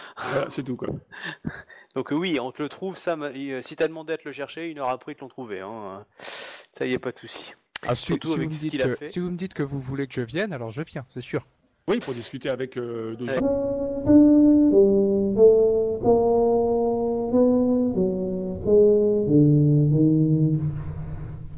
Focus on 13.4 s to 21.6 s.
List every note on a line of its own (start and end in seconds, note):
13.40 14.05 C#4
14.06 14.71 D4
14.71 15.36 G3
15.36 16.01 A3
16.04 17.32 A#3
17.32 17.95 B3
17.95 18.60 F#3
18.65 19.27 G#3
19.27 19.91 D3
19.91 20.56 D#3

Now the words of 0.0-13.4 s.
Voilà, c'est tout quoi. Donc, oui, on te le trouve, ça. Si t'as demandé à te le chercher, une heure après, ils te l'ont trouvé. Hein. Ça y est, pas de souci. Ah, si, vous me dites que, si vous me dites que vous voulez que je vienne, alors je viens, c'est sûr. Oui, pour discuter avec euh, Dojida.